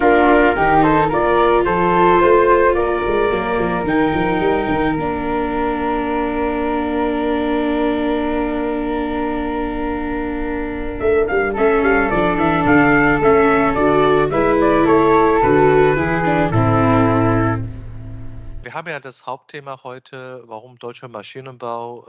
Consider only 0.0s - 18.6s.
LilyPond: <<
  \new Staff \with { instrumentName = "trumpet" } { \time 4/4 \tempo 4 = 109 ais'4. c''8 d''4 c''4~ | c''4 d''2 g''4~ | g''4 f''2.~ | f''1~ |
f''1 | e''8 f''8 e''8 f''8 d''8 e''8 f''4 | e''4 d''4 e''8 d''8 cis''4 | b'2 a'2 | }
  \new Staff \with { instrumentName = "flute" } { \time 4/4 f'4 g'8 a'8 ais'4 a'4 | c''4 ais'2.~ | ais'1~ | ais'1~ |
ais'1~ | ais'4 a'2.~ | a'2 b'4 a'4~ | a'4 gis'4 e'2 | }
  \new Staff \with { instrumentName = "viola" } { \time 4/4 d'4 dis'4 f'2~ | f'2 ais4 dis'4~ | dis'4 d'2.~ | d'1~ |
d'1~ | d'4 cis'4 d'2 | cis'4 fis'4 e'2 | fis'4 e'8 d'8 c'2 | }
  \new Staff \with { instrumentName = "tuba" } { \time 4/4 ais4 dis4 ais4 f4 | a4 ais8 gis8 fis8 f8 dis8 f8 | g8 dis8 ais2.~ | ais1~ |
ais1 | a8 g8 a8 g8 f8 e8 d4 | a4 d4 gis4 a4 | d4 e4 a,2 | }
>>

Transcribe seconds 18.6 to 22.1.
wir haben ja das Hauptthema heute, warum deutscher Maschinenbau